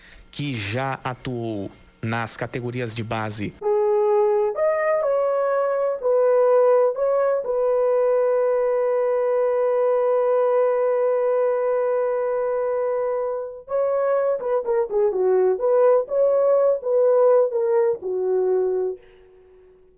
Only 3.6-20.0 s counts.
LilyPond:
\new Staff \with { instrumentName = "horn" } { \time 4/4 \tempo 4 = 125 gis'2 dis''4 cis''4~ | cis''4 b'2 cis''4 | b'1~ | b'1~ |
b'1~ | b'4 cis''4. b'8 ais'8 gis'8 | fis'4 b'4 cis''4. b'8~ | b'4 ais'4 fis'2 | }